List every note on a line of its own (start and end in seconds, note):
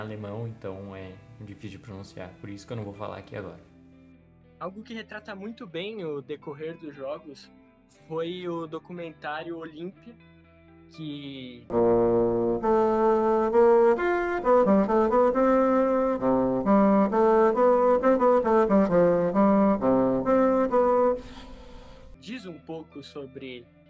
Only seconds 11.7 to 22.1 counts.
11.70 12.60 A#2
12.61 13.51 A3
13.51 13.96 A#3
13.97 14.41 F4
14.43 14.65 B3
14.65 14.86 G3
14.86 15.09 A3
15.09 15.32 B3
15.33 16.19 C4
16.19 16.63 C3
16.64 17.09 G3
17.10 17.54 A3
17.54 17.98 B3
18.02 18.18 C4
18.18 18.40 B3
18.44 18.66 A3
18.69 18.88 G3
18.88 19.33 F3
19.33 19.77 G3
19.80 20.24 C3
20.24 20.69 C4
20.70 21.14 B3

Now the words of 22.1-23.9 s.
diz um pouco sobre